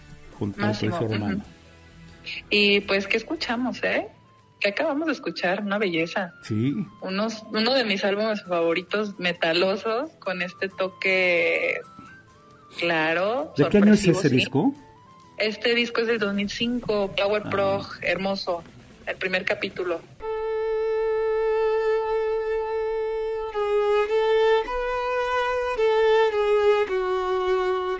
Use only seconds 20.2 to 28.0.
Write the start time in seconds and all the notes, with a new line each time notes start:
20.20 A4
23.53 G#4
24.08 A4
24.66 B4
25.77 A4
26.32 G#4
26.88 F#4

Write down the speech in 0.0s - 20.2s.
junto Máximo, al Coliseo. Romano. Y pues, ¿qué escuchamos, eh? ¿Qué acabamos de escuchar? Una belleza. Sí, Unos, uno de mis álbumes favoritos metalosos con este toque claro. ¿de qué año es ese sí. disco? Este disco es del 2005, Power Ah. Prog, hermoso, el primer capítulo.